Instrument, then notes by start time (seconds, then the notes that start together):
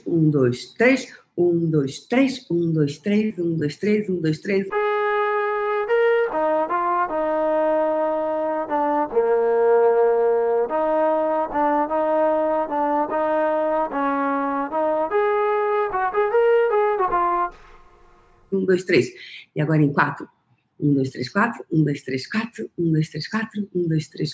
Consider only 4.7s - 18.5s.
trombone
4.71 G#4
5.88 A#4
6.32 D#4
6.69 F4
7.09 D#4
8.68 D4
9.12 A#3
10.69 D#4
11.52 D4
11.89 D#4
12.68 D4
13.10 D#4
13.91 C#4
14.71 D#4
15.10 G#4
15.92 F#4
16.13 G#4
16.31 A#4
16.70 G#4
16.98 F#4
17.11 F4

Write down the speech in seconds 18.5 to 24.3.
um, dois, três. E agora em quatro. Um, dois, três, quatro, um, dois, três, quatro, um, dois, três, quatro, um, dois, três,